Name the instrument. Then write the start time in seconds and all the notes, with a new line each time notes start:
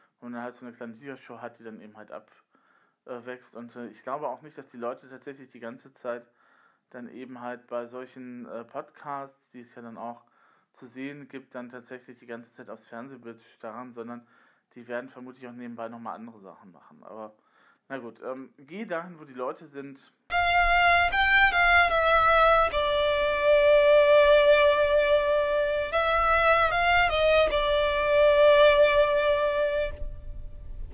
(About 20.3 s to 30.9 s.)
violin
20.30 F5
21.11 G5
21.51 F5
21.90 E5
22.71 D5
25.91 E5
26.71 F5
27.09 D#5
27.50 D5